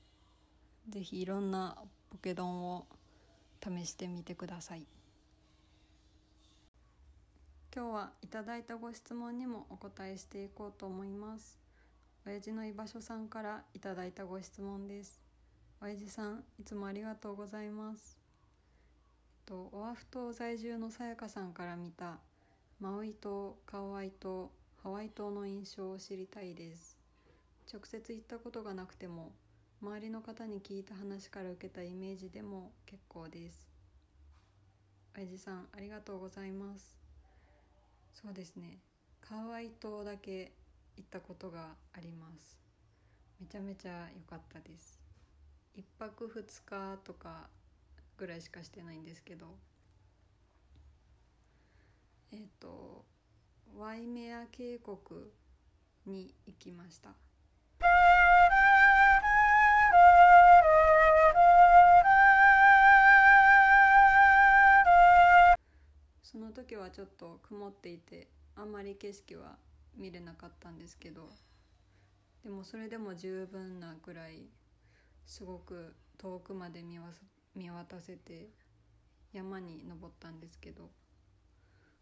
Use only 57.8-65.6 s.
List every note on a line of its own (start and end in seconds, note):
57.82 58.49 F5
58.49 59.20 G5
59.21 59.91 G#5
59.91 60.61 F5
60.61 61.32 D#5
61.33 62.03 F5
62.03 64.85 G5
64.85 65.55 F5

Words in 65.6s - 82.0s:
その時はちょっと曇っていてあんまり景色は見れなかったんですけど。でもそれでも十分なぐらいすごく遠くまで見見渡せて山に登ったんですけど